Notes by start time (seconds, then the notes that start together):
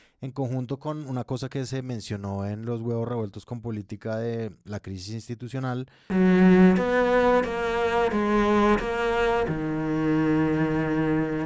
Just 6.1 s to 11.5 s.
6.10 F#3
6.76 B3
7.44 A#3
8.11 G#3
8.79 A#3
9.48 D#3